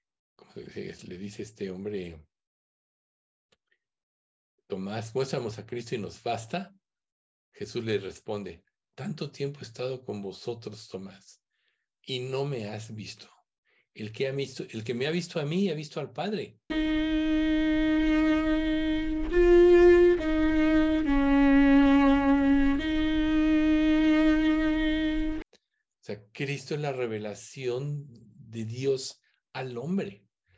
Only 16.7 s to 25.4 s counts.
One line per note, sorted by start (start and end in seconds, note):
16.70 19.30 D#4
19.31 20.18 F4
20.18 21.05 D#4
21.05 22.78 C#4
22.78 25.39 D#4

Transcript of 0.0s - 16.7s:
le dice este hombre, Tomás, muéstranos a Cristo y nos basta, Jesús le responde, tanto tiempo he estado con vosotros, Tomás, y no me has visto. El que, ha visto, el que me ha visto a mí ha visto al Padre.